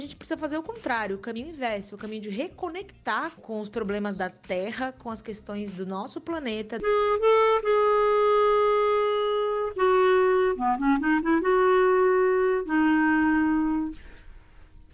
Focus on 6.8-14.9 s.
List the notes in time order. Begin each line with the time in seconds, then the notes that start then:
6.80 G#4
7.19 A4
7.62 G#4
9.76 F#4
10.56 B3
10.77 C#4
10.99 D#4
11.22 E4
11.41 F#4
12.65 D#4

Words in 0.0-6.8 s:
gente precisa fazer o contrário, o caminho inverso, o caminho de reconectar com os problemas da Terra, com as questões do nosso planeta,